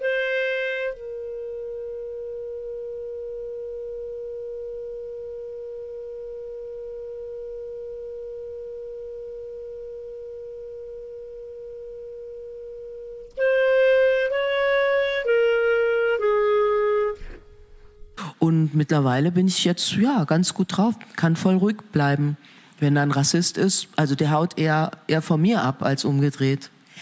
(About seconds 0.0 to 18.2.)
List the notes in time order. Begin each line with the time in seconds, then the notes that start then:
0.00 C5
0.93 A#4
13.37 C5
14.30 C#5
15.25 A#4
16.19 G#4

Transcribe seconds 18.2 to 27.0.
und mittlerweile bin ich jetzt ja ganz gut drauf, kann voll ruhig bleiben wenn er ein Rassist ist, also der haut eher, eher von mir ab als umgedreht.